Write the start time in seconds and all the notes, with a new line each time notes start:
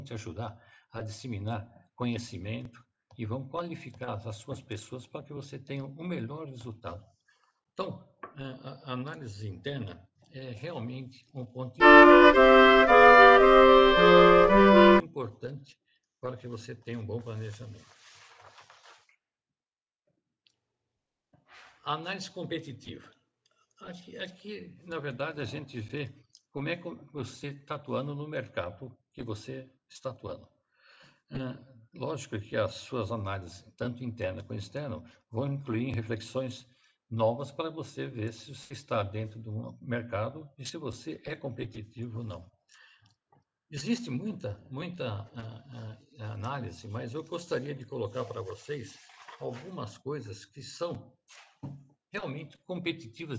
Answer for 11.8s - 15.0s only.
11.80 D4 F4 A4 D5
12.09 B4
12.31 C4 G4 C5 E5
12.87 B3 G#4 D5 F5
13.16 G4
13.37 C4 C5 D#5
13.66 D5
13.95 F3 G#4
14.48 G3 G4 B4
14.72 F4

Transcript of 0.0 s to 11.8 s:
te ajudar a disseminar conhecimento e vão qualificar as suas pessoas para que você tenha um melhor resultado. Então, a análise interna é realmente um ponto